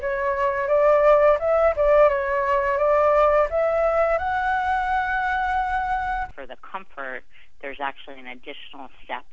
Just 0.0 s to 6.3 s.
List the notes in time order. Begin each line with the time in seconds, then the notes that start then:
0.00 C#5
0.68 D5
1.39 E5
1.76 D5
2.09 C#5
2.77 D5
3.50 E5
4.18 F#5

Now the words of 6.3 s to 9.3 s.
for the comfort, there's actually an additional step